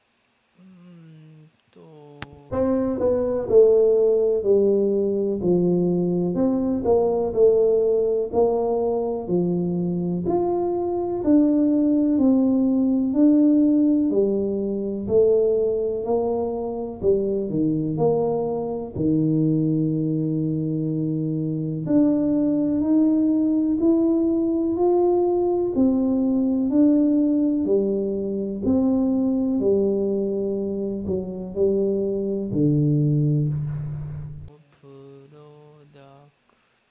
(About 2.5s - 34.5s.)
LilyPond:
\new Staff \with { instrumentName = "tuba" } { \time 4/4 \tempo 4 = 62 c'8 b8 a4 g4 f4 | c'8 ais8 a4 ais4 f4 | f'4 d'4 c'4 d'4 | g4 a4 ais4 g8 dis8 |
ais4 dis2. | d'4 dis'4 e'4 f'4 | c'4 d'4 g4 c'4 | g4. fis8 g4 d4 | }